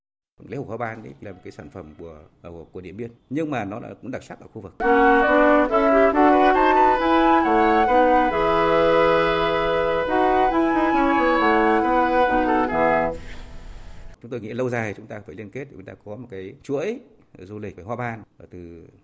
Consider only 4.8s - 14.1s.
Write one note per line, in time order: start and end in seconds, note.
4.80 5.25 A#3
4.80 5.25 C#4
4.80 5.68 F#4
4.80 5.22 F#5
5.22 5.69 B3
5.22 5.68 D4
5.22 5.66 D5
5.68 6.12 C#4
5.68 6.13 E4
5.68 5.90 A4
5.68 6.12 E5
5.91 6.12 G4
6.12 6.54 D4
6.12 6.97 F#4
6.12 6.31 A4
6.12 6.54 F#5
6.31 6.53 B4
6.54 6.98 D#4
6.54 6.75 C5
6.54 6.98 A5
6.75 7.40 B4
6.97 7.84 E4
6.97 7.43 E4
6.97 7.43 G#5
7.43 7.87 A3
7.43 7.86 C#5
7.43 8.30 F#5
7.86 8.30 B3
7.86 8.30 D#4
7.86 10.93 B4
8.30 10.06 E3
8.30 10.05 G#4
8.30 10.05 E5
10.06 10.50 D#4
10.06 10.49 F#4
10.06 10.50 F#5
10.49 12.25 E4
10.49 10.73 E4
10.49 11.38 G#5
10.73 10.92 D#4
10.92 11.14 C#4
10.92 11.82 C#5
11.17 11.39 B3
11.39 11.82 A3
11.39 12.69 F#5
11.82 12.26 B3
11.82 12.46 B4
12.25 12.71 B2
12.25 12.67 D#4
12.46 12.67 A4
12.67 13.14 E3
12.67 13.11 B3
12.67 13.11 G#4
12.67 13.13 E5